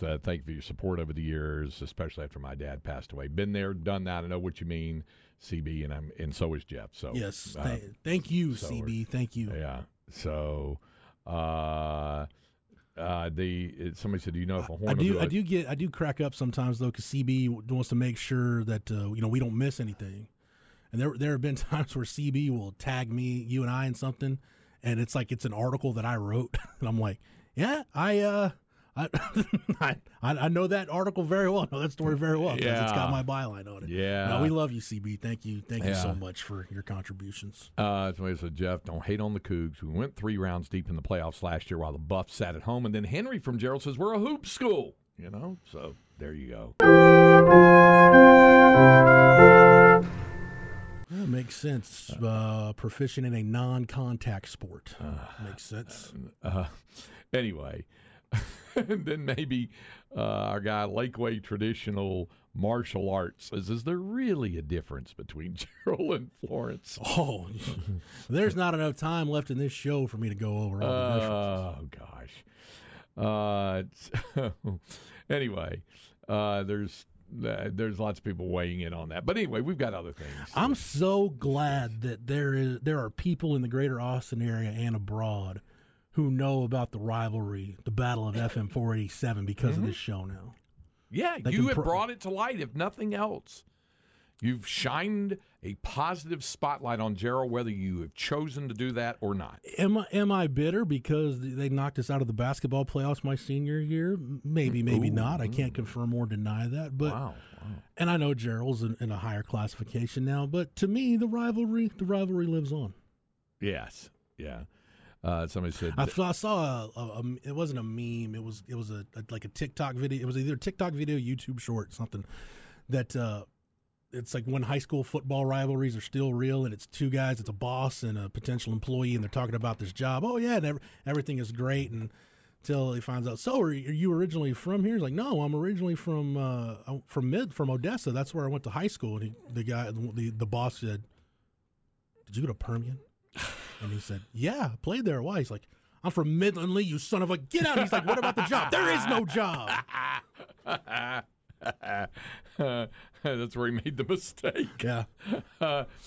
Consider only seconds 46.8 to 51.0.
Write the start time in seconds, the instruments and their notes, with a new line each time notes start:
46.80 tuba E3, trombone G4, horn C5, trumpet G5
47.45 tuba F3, trombone F4, trumpet G#5
48.11 tuba C4, trumpet G5
48.72 tuba C3, trombone E4
49.05 trumpet F5
49.36 tuba F3, trombone A4